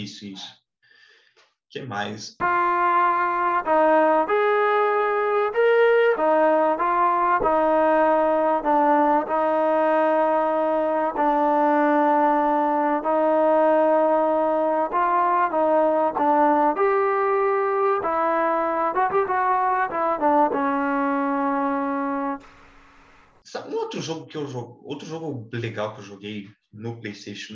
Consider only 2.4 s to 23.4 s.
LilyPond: \new Staff \with { instrumentName = "trombone" } { \time 4/4 \tempo 4 = 96 f'2 dis'4 gis'4~ | gis'4 ais'4 dis'4 f'4 | dis'2 d'4 dis'4~ | dis'2 d'2~ |
d'4 dis'2. | f'4 dis'4 d'4 g'4~ | g'4 e'4. fis'16 g'16 fis'4 | e'8 d'8 cis'2. | }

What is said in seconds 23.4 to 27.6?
Sabe, um outro jogo que eu jogo, outro jogo legal que eu joguei no PlayStation,